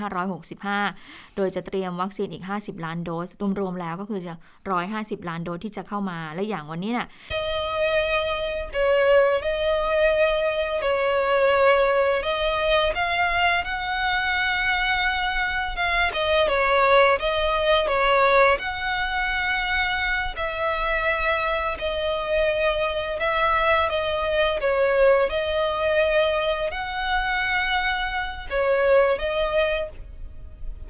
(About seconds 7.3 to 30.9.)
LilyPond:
\new Staff \with { instrumentName = "violin" } { \time 4/4 \tempo 4 = 85 dis''2 cis''4 dis''4~ | dis''4 cis''2 dis''4 | f''4 fis''2. | f''8 dis''8 cis''4 dis''4 cis''4 |
fis''2~ fis''8 e''4.~ | e''8 dis''2 e''4 dis''8~ | dis''8 cis''4 dis''2 fis''8~ | fis''2 cis''4 dis''4 | }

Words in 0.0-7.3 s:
2565 โดยจะเตรียมวัคซีนอีก 50 ล้านโดส รวมๆแล้วก็คือจะ 150 ล้านโดสที่จะเข้ามา และอย่างวันนี้เนี่ย